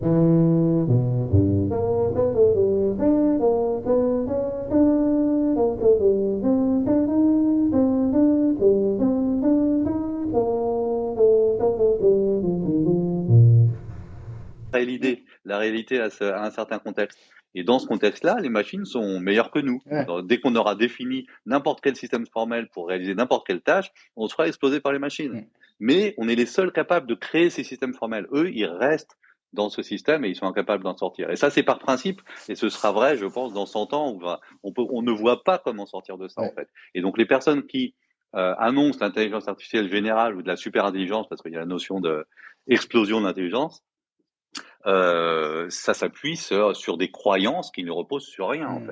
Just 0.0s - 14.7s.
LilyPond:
\new Staff \with { instrumentName = "tuba" } { \time 4/4 \tempo 4 = 140 e2 b,4 g,4 | ais4 b8 a8 g4 d'4 | ais4 b4 cis'4 d'4~ | d'4 ais8 a8 g4 c'4 |
d'8 dis'4. c'4 d'4 | g4 c'4 d'4 dis'4 | ais2 a4 ais8 a8 | g4 f8 dis8 f4 ais,4 | }